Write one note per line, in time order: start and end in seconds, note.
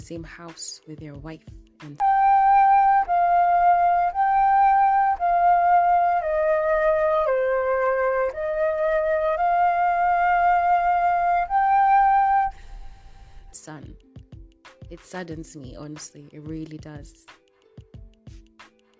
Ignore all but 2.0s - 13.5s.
2.00 3.05 G5
3.06 4.11 F5
4.11 5.17 G5
5.18 6.22 F5
6.22 7.26 D#5
7.26 8.31 C5
8.33 9.37 D#5
9.37 11.47 F5
11.47 12.53 G5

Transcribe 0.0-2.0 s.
same house with their wife and